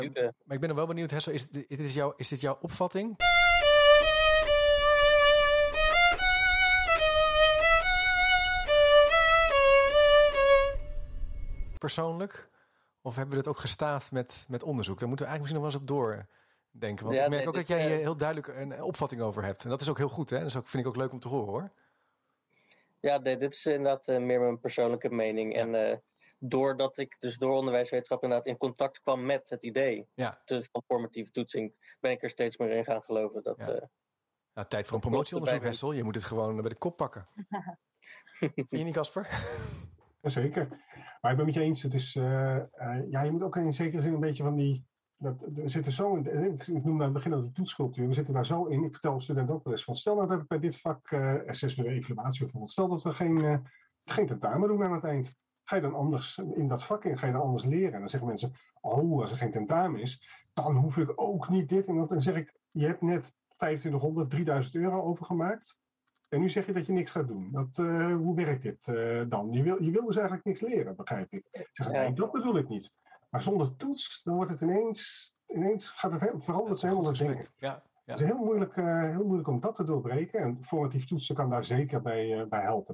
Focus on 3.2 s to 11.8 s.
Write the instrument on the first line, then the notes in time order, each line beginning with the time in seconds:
violin
3.20 F5
3.61 D5
4.02 D#5
4.46 D5
5.74 D#5
5.93 F5
6.18 F#5
6.87 E5
6.98 D#5
7.61 E5
7.82 F#5
8.67 D5
9.09 E5
9.50 C#5
9.90 D5
10.34 C#5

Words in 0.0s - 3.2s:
Maar ik ben er wel benieuwd, Hessel, is, dit- is, jouw, is dit jouw opvatting